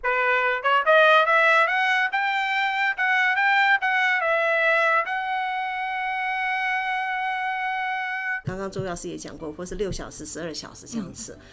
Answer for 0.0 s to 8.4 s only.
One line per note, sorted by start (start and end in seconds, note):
0.03 0.62 B4
0.62 0.83 C#5
0.85 1.26 D#5
1.26 1.67 E5
1.67 2.09 F#5
2.12 2.96 G5
2.97 3.36 F#5
3.36 3.78 G5
3.81 4.20 F#5
4.20 5.05 E5
5.05 8.43 F#5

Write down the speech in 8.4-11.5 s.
刚刚周药师也讲过，或是六小时、十二小时这样吃。